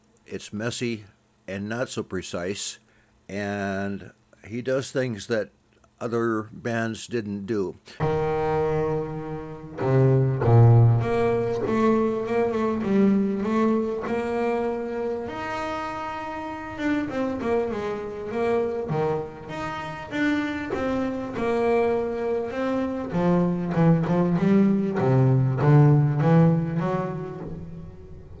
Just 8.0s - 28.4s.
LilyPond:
\new Staff \with { instrumentName = "double bass" } { \time 4/4 \tempo 4 = 99 dis2. c4 | ais,4 ais4 a4 ais8 a8 | g4 a4 ais2 | dis'2~ dis'8 d'8 c'8 ais8 |
gis4 ais4 dis4 dis'4 | d'4 c'4 ais2 | c'4 f4 e8 f8 g4 | c4 d4 e4 fis4 | }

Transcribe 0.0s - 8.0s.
it's messy and not so precise, and he does things that other bands didn't do.